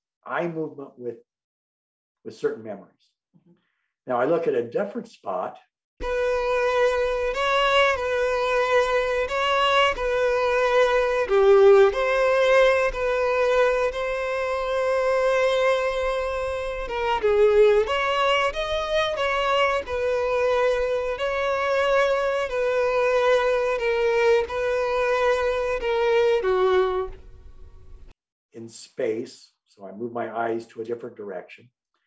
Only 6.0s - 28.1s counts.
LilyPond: \new Staff \with { instrumentName = "violin" } { \time 4/4 \tempo 4 = 91 b'2 cis''4 b'4~ | b'4 cis''4 b'2 | g'4 c''4. b'4. | c''1~ |
c''8 ais'8 gis'4 cis''4 dis''4 | cis''4 b'2 cis''4~ | cis''4 b'2 ais'4 | b'2 ais'4 fis'4 | }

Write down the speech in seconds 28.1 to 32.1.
in space, so I move my eyes to a different direction,